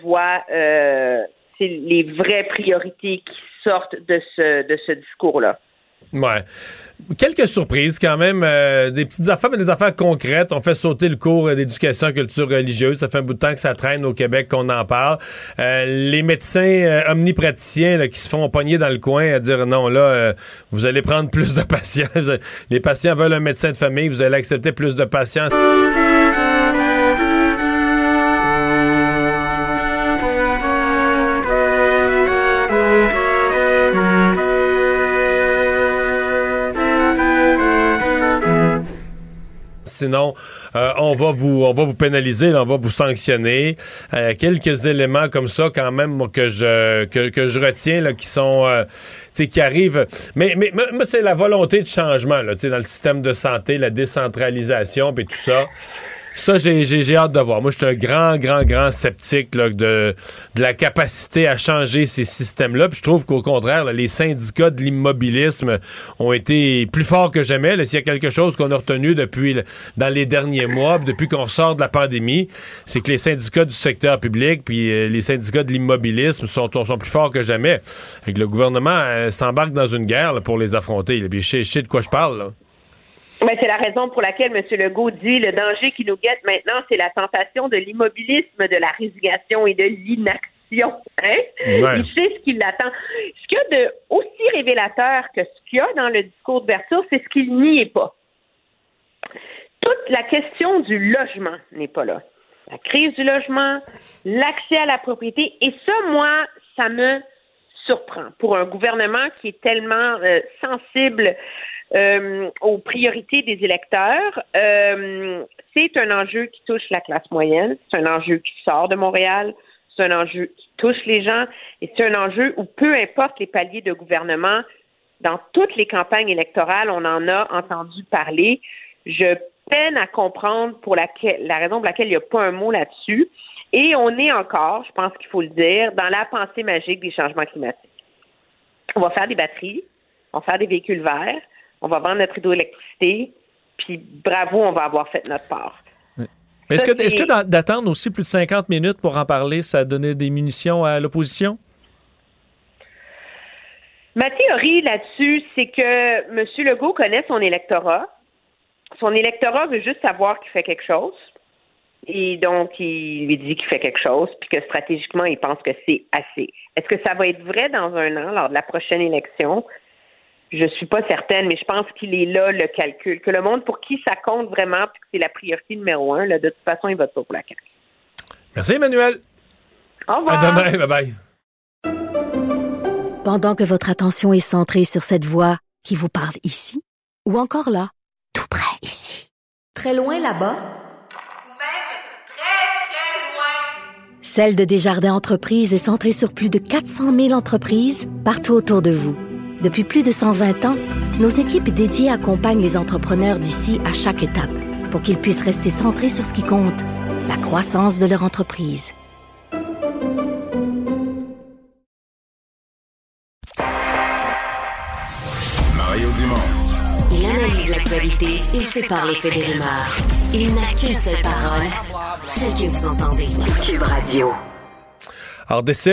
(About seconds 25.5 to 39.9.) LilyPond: <<
  \new Staff \with { instrumentName = "trumpet" } { \time 4/4 \tempo 4 = 144 d''4 e''4 fis''4 g''4~ | g''4 fis''2.~ | fis''1~ | fis''2~ fis''16 dis''4. e''16~ |
e''16 fis''4 e''2 dis''8.~ | dis''16 cis''4 dis''2~ dis''8.~ | dis''2. e''8 fis''8 | g''4 fis''2 e''4 | }
  \new Staff \with { instrumentName = "trumpet" } { \time 4/4 a'2. b'4 | a'1~ | a'2.~ a'16 b'8.~ | b'16 cis''2 b'4.~ b'16~ |
b'16 cis''4 b'4 cis''4 b'8.~ | b'16 ais'4 b'2~ b'8.~ | b'2. a'4 | b'4 c''4 b'8 a'8 gis'4 | }
  \new Staff \with { instrumentName = "viola" } { \time 4/4 fis'4 e'4 d'2 | e'4 d'2.~ | d'1~ | d'16 cis'2 fis'4.~ fis'16~ |
fis'4~ fis'16 gis'4 fis'4.~ fis'16~ | fis'1~ | fis'2. e'4~ | e'2 dis'4 b4 | }
  \new Staff \with { instrumentName = "cello" } { \time 4/4 d'4 cis'4 c'4 b4 | cis'4 d'2 d4~ | d2~ d16 d'4 b8.~ | b16 ais2 b4.~ b16~ |
b16 ais4 gis4 ais4 b8.~ | b16 fis4 b2~ b8.~ | b2. c'4 | b4 a4 b4 e4 | }
>>